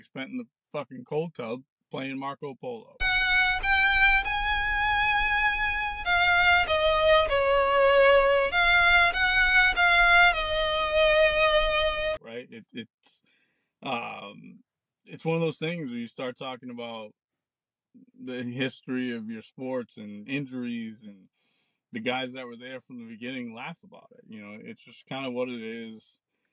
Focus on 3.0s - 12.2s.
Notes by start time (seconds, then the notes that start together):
3.00 F#5
3.63 G5
4.24 G#5
6.04 F5
6.67 D#5
7.29 C#5
8.51 F5
9.13 F#5
9.76 F5
10.33 D#5